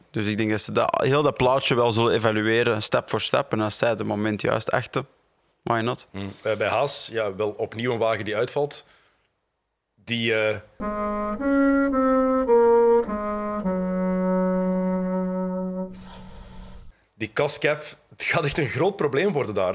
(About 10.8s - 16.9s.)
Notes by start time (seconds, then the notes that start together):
10.80 G#3
11.38 C#4
11.91 C4
12.46 A#3
13.06 G#3
13.63 F#3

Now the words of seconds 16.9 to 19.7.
die cascap, het gaat echt een groot probleem worden daar.